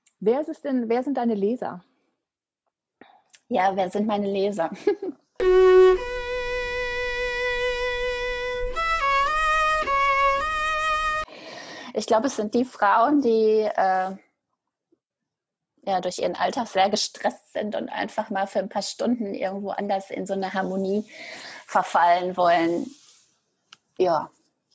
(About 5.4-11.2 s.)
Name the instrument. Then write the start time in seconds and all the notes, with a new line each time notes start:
viola
5.40 F#4
5.96 B4
8.75 E5
9.00 C#5
9.27 D#5
9.86 C#5
10.40 D#5